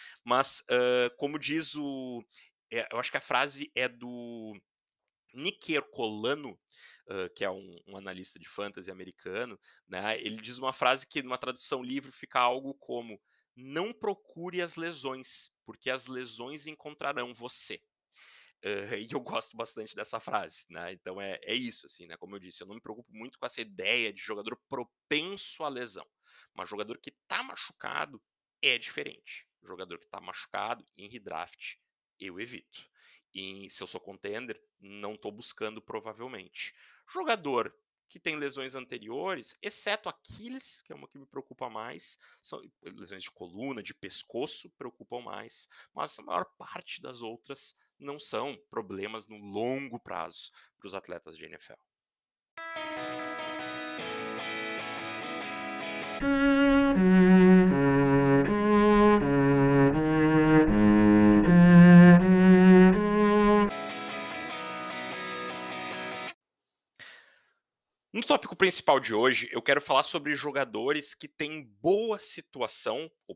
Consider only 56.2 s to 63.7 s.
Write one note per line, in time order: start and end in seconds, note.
56.20 56.95 C#4
56.95 57.70 F#3
57.70 58.45 C#3
58.47 59.20 G#3
59.20 59.93 C#3
59.93 60.68 D#3
60.68 61.43 G#2
61.46 62.20 F3
62.20 62.93 F#3
62.93 63.68 G#3